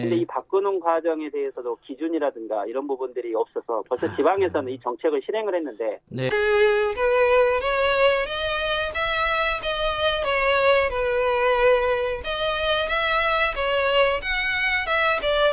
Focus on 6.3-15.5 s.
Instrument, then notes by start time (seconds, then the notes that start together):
violin
6.30 G#4
6.95 B4
7.60 C#5
8.26 D#5
8.94 E5
9.62 D#5
10.24 C#5
10.89 B4
12.23 D#5
12.88 E5
13.55 C#5
14.21 F#5
14.86 E5
15.22 D5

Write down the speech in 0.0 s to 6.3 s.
근데 이 바꾸는 과정에 대해서도 기준이라든가 이런 부분들이 없어서 벌써 아. 지방에서는 이 정책을 실행을 했는데 네.